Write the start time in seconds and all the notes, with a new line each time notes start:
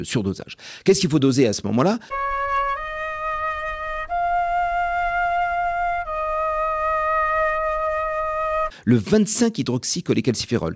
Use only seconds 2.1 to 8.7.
2.10 C#5
2.76 D#5
4.08 F5
6.05 D#5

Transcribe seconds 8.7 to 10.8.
Le 25 hydroxycholécalciférol.